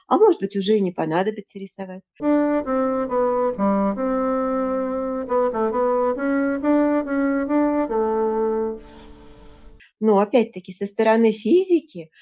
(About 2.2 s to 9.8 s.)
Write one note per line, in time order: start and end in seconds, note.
2.20 2.64 D4
2.64 3.08 C4
3.08 3.52 B3
3.57 3.95 G3
3.95 5.26 C4
5.28 5.49 B3
5.52 5.71 A3
5.71 6.14 B3
6.15 6.59 C#4
6.61 7.04 D4
7.04 7.47 C#4
7.47 7.88 D4
7.88 8.76 A3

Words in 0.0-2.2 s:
А может быть, уже и не понадобится рисовать.